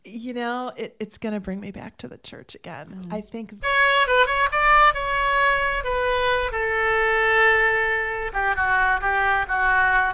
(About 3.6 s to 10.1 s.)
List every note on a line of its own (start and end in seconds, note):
3.62 4.07 C#5
4.07 4.26 B4
4.26 4.49 C#5
4.51 4.93 D5
4.93 5.84 C#5
5.84 6.51 B4
6.51 8.32 A4
8.33 8.55 G4
8.55 9.00 F#4
9.01 9.46 G4
9.47 10.14 F#4